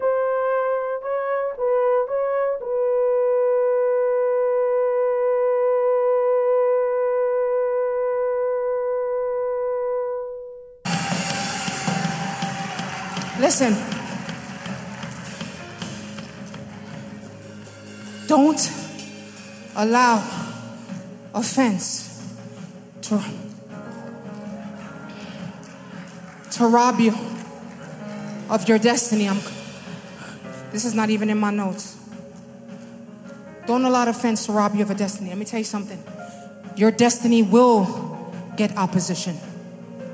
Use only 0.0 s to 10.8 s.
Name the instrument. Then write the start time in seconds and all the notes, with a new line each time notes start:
horn
0.00 C5
1.01 C#5
1.57 B4
2.07 C#5
2.60 B4